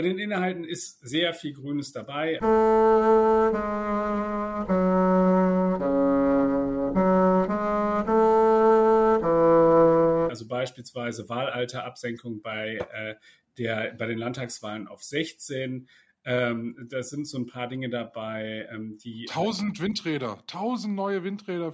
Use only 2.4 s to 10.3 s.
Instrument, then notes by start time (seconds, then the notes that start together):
bassoon
2.41 A3
3.52 G#3
4.67 F#3
5.78 C#3
6.94 F#3
7.47 G#3
8.06 A3
9.21 E3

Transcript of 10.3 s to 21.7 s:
also beispielsweise Wahlalterabsenkung bei äh, der bei den Landtagswahlen auf 16. Ähm, da sind so ein paar Dinge dabei, ähm, die. Tausend Windräder, tausend neue Windräder